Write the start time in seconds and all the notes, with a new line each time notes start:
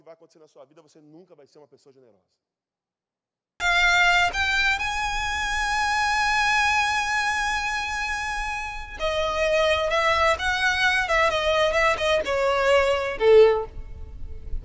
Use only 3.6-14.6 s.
3.60 F5
4.33 G5
4.79 G#5
8.99 D#5
9.90 E5
10.38 F#5
11.08 E5
11.30 D#5
11.72 E5
11.97 D#5
12.25 C#5
13.19 A4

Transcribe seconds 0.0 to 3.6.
que vai acontecer na sua vida, você nunca vai ser uma pessoa generosa.